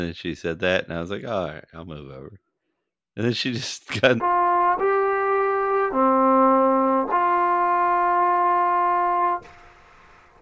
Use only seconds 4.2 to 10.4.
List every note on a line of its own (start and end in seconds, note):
4.20 4.78 F4
4.79 5.92 G4
5.92 7.07 C4
7.11 9.42 F4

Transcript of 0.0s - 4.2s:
then she said that and I was like, all right, I'll move over. And then she just got in